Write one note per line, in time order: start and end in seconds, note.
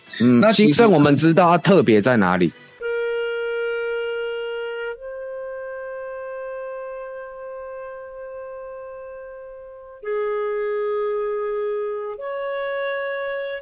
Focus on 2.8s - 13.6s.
2.80 4.96 A#4
4.96 10.02 C5
10.02 12.17 G#4
12.17 13.62 C#5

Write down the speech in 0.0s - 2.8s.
嗯，那兴盛我们知道它特别在哪里？